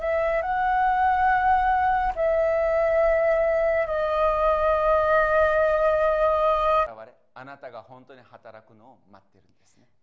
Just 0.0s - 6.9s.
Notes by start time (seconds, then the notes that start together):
0.00 E5
0.41 F#5
2.15 E5
3.86 D#5